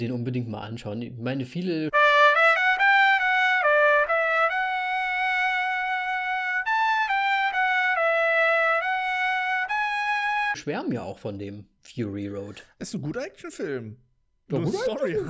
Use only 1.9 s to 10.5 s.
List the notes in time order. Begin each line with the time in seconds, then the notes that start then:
1.92 D5
2.35 E5
2.56 F#5
2.78 G5
3.19 F#5
3.62 D5
4.08 E5
4.49 F#5
6.65 A5
7.08 G5
7.52 F#5
7.96 E5
8.81 F#5
9.68 G#5